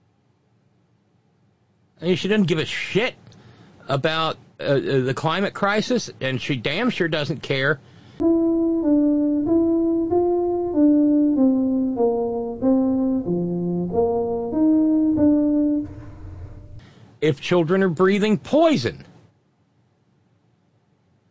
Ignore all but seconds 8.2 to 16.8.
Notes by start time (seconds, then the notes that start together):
8.20 E4
8.82 D4
9.46 E4
10.10 F4
10.73 D4
11.36 C4
11.96 A#3
12.61 C4
13.26 F3
13.92 A#3
14.52 D#4
15.16 D4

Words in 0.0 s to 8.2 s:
I mean, she doesn't give a shit about uh, uh, the climate crisis, and she damn sure doesn't care